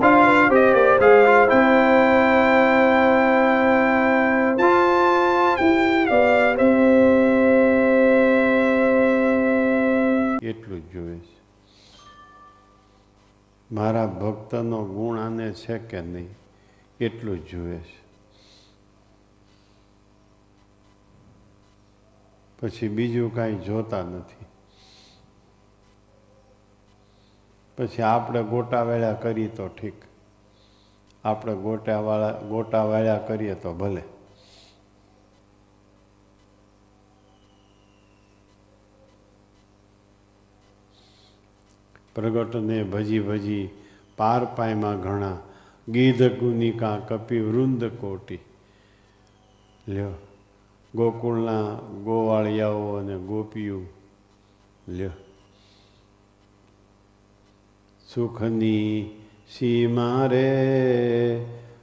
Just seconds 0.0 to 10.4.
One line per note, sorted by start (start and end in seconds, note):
0.00 0.49 D4
0.00 0.50 F4
0.00 0.24 C5
0.00 0.51 F5
0.24 0.48 B4
0.48 0.74 C4
0.48 0.99 G4
0.48 6.06 C5
0.48 0.74 D#5
0.74 0.98 A#3
0.74 0.99 D5
0.99 1.49 G#3
0.99 1.24 G#4
0.99 1.49 F5
1.26 1.48 F4
1.48 4.57 C4
1.48 4.58 E4
1.48 4.58 G5
4.57 5.56 F4
4.57 5.59 F4
4.57 5.56 A5
5.56 6.09 E4
5.56 10.39 G4
5.56 6.05 G5
6.05 6.59 B3
6.05 6.55 D5
6.05 6.55 F5
6.55 10.39 C4
6.55 10.39 C5
6.55 10.39 E5